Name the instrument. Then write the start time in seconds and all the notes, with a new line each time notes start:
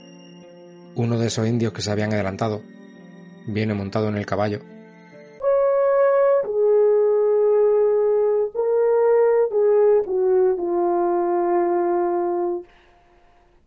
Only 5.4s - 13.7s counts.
horn
5.40 C#5
6.44 G#4
8.54 A#4
9.51 G#4
10.06 F#4
10.57 F4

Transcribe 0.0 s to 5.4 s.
uno de esos indios que se habían adelantado viene montado en el caballo